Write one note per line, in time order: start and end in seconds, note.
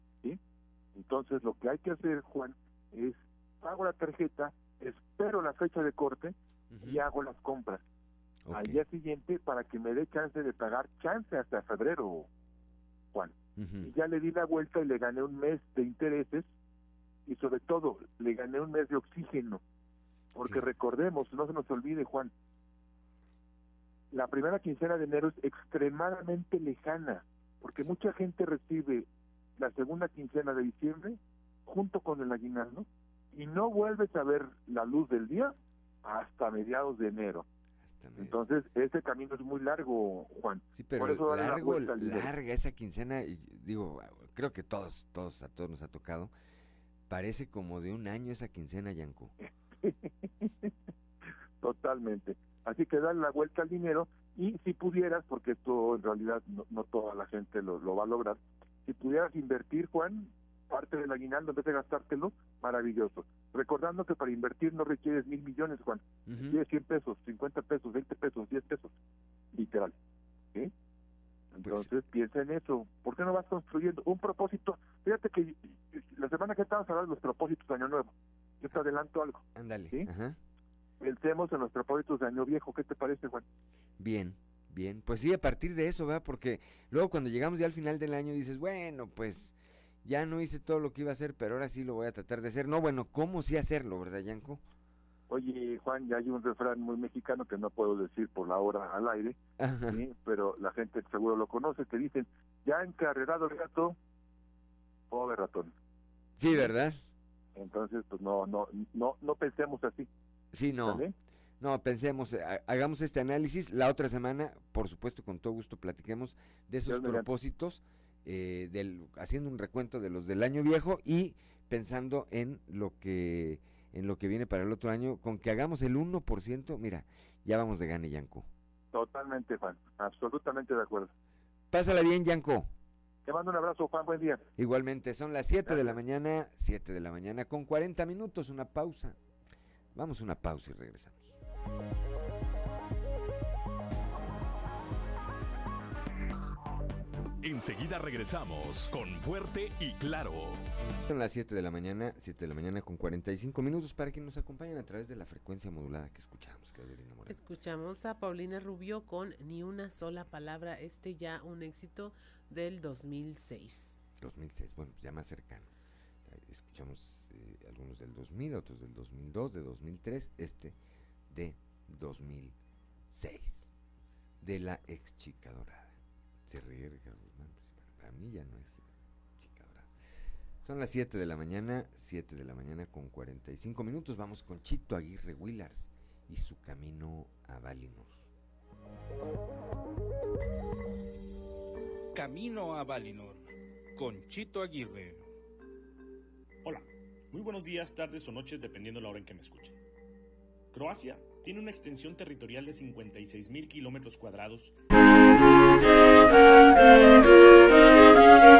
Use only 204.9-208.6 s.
204.90 205.35 G#3
204.90 205.36 C4
204.90 205.38 D#4
204.90 205.84 G#4
205.36 205.83 C#3
205.36 205.81 C#4
205.36 205.81 F4
205.81 206.29 C4
205.81 206.28 D#4
205.81 206.27 G#4
205.81 206.31 D#5
206.28 206.76 A#3
206.28 206.75 C#4
206.28 206.75 A#4
206.28 206.75 F#5
206.75 207.23 A3
206.75 207.24 C4
206.75 207.21 C5
206.75 206.98 F5
207.00 207.22 D#5
207.22 207.69 A#3
207.22 207.69 F4
207.22 207.93 A#4
207.22 207.68 C#5
207.69 208.15 C4
207.69 208.14 D#4
207.69 208.15 D#5
207.93 208.40 G#4
208.14 208.59 C#4
208.14 208.59 F5
208.41 208.59 A#4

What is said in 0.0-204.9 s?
¿sí? Entonces lo que hay que hacer, Juan, es pago la tarjeta, espero la fecha de corte y hago las compras. Al día siguiente para que me dé chance de pagar chance hasta febrero, Juan. Y ya le di la vuelta y le gané un mes de intereses y sobre todo le gané un mes de oxígeno. Porque recordemos, no se nos olvide, Juan, la primera quincena de enero es extremadamente lejana, porque mucha gente recibe la segunda quincena de diciembre junto con el aguinaldo y no vuelves a ver la luz del día hasta mediados de enero. Entonces, ese camino es muy largo, Juan. Sí, pero Por eso la largo, larga esa quincena, y digo, creo que todos, todos, a todos nos ha tocado. Parece como de un año esa quincena, Yanko. Totalmente. Así que dale la vuelta al dinero y si pudieras, porque esto en realidad no, no toda la gente lo, lo va a lograr, si pudieras invertir, Juan, parte del aguinaldo en vez de gastártelo, maravilloso. Recordando que para invertir no requieres mil millones, Juan. Requieres 100 pesos, 50 pesos, 20 pesos, 10 pesos, literal. ¿sí? Entonces piensa en eso. ¿Por qué no vas construyendo un propósito? Fíjate que la semana que estamos hablando de los propósitos de Año Nuevo. Yo te adelanto algo. Ándale. ¿sí? Ajá. Pensemos en los propósitos de Año Viejo. ¿Qué te parece, Juan? Bien, bien. Pues sí, a partir de eso, ¿verdad? Porque luego cuando llegamos ya al final del año dices, bueno, pues ya no hice todo lo que iba a hacer, pero ahora sí lo voy a tratar de hacer. No, bueno, ¿cómo sí hacerlo, verdad, Yanko? Oye, Juan, ya hay un refrán muy mexicano que no puedo decir por la hora al aire, pero la gente seguro lo conoce, que dicen, ya encarrerado el gato, pobre ratón. Sí, ¿verdad? Entonces, pues no, no, no, no pensemos así. Sí, no. No, pensemos, eh, hagamos este análisis. La otra semana, por supuesto, con todo gusto platiquemos de esos propósitos, eh, del, haciendo un recuento de los del año viejo y pensando en lo que en lo que viene para el otro año, con que hagamos el 1%, mira, ya vamos de gane, Yanko. Totalmente, Juan, absolutamente de acuerdo. Pásala bien, Yanko. Te mando un abrazo, Juan, buen día. Igualmente, son las 7 de la mañana, 7 de la mañana con 40 minutos, una pausa. Vamos a una pausa y regresamos. Enseguida regresamos con Fuerte y Claro. Son las 7 de la mañana, 7 de la mañana con 45 minutos para que nos acompañen a través de la frecuencia modulada que escuchamos, Escuchamos a Paulina Rubio con Ni una sola palabra, este ya un éxito del 2006. 2006, bueno, ya más cercano. Escuchamos eh, algunos del 2000, otros del 2002, de 2003, este de 2006, de la ex chica dorada. Se ríe Ricardo para mí ya no es chica dorada. Son las 7 de la mañana, 7 de la mañana con 45 minutos. Vamos con Chito Aguirre Willars y su camino a Valinor. Camino a Valinor con Chito Aguirre. Hola, muy buenos días, tardes o noches dependiendo la hora en que me escuchen. Croacia tiene una extensión territorial de 56 mil kilómetros cuadrados